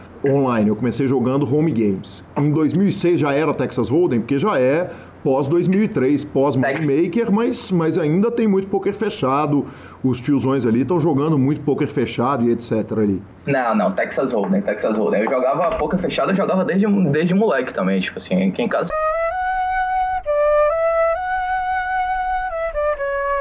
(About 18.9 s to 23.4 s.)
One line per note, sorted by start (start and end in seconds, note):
18.90 19.12 D#5
19.12 19.30 E5
19.30 20.20 F#5
20.25 20.69 D5
20.69 21.14 E5
21.14 22.49 F#5
22.49 22.72 E5
22.73 22.96 D5
22.97 23.41 C#5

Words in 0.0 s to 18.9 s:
online, eu comecei jogando home games. Em 2006 já era Texas Hold'em, porque já é pós 2003, pós Moneymaker, mas, mas ainda tem muito poker fechado. Os tiozões ali estão jogando muito poker fechado e etc ali. Não, não, Texas Hold'em, Texas Hold'em. Eu jogava poker fechado, eu jogava desde, desde moleque também, tipo assim, aqui em casa